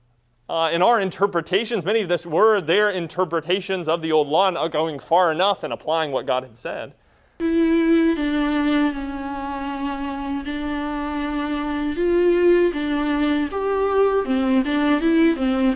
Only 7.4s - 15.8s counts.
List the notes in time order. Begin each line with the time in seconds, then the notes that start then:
7.40 E4
8.16 D4
8.92 C#4
10.44 D4
11.96 F4
12.73 D4
13.51 G4
14.25 C4
14.65 D4
15.01 E4
15.36 C4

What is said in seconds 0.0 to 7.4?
uh, and our interpretations. Many of this were their interpretations of the old law, not going far enough and applying what God had said.